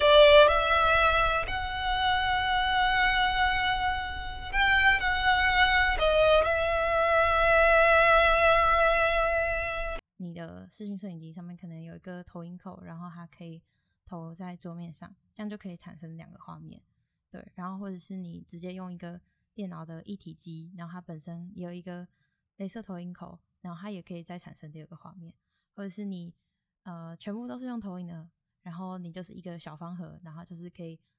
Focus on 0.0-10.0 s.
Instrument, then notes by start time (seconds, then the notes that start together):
violin
0.00 D5
0.47 E5
1.47 F#5
4.52 G5
5.00 F#5
5.98 D#5
6.44 E5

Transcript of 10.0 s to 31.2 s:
你的视讯摄影机上面可能有一个投影口，然后它可以投在桌面上，这样就可以产生两个画面。对，然后或者是你直接用一个电脑的一体机，然后它本身也有一个镭射投影口，然后它也可以再产生第二个画面。或者是你呃全部都是用投影的，然后你就是一个小方盒，然后就是可以